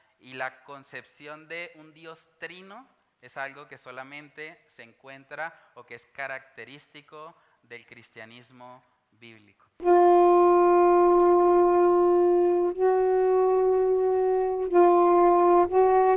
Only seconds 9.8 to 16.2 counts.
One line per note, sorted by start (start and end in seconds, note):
9.80 12.72 F4
12.72 14.68 F#4
14.68 15.66 F4
15.67 16.17 F#4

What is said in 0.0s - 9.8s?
y la concepción de un Dios trino es algo que solamente se encuentra o que es característico del cristianismo bíblico.